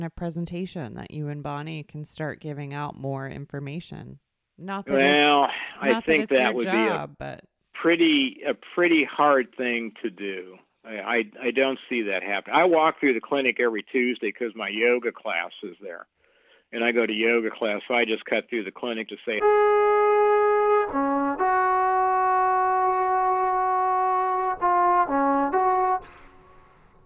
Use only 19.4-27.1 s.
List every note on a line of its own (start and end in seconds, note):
19.40 20.88 G#4
20.92 21.38 C#4
21.38 24.58 F#4
24.60 25.07 F4
25.07 25.52 C#4
25.52 26.01 F#4